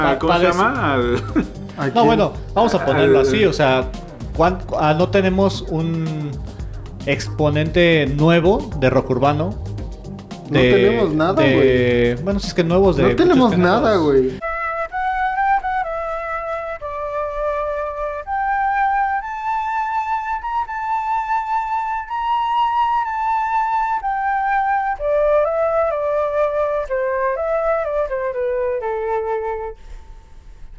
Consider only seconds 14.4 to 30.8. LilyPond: \new Staff \with { instrumentName = "flute" } { \time 4/4 \tempo 4 = 125 e''4 fis''4 g''8 fis''8 e''4~ | e''4 d''2. | g''2 a''2~ | a''8 ais''8 a''2. |
ais''2 a''2 | g''2 d''4 e''4 | d''2 c''4 e''4 | d''8 c''8 b'4 a'2 | }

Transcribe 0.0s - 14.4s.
pa- ¿cómo se llama? Al- ¿A No, quién? bueno, vamos a ponerlo Al- así, o sea, ¿cuán- ah, no tenemos un exponente nuevo de rock urbano. No tenemos nada, de- Bueno, si es que nuevos de. No tenemos nada, güey.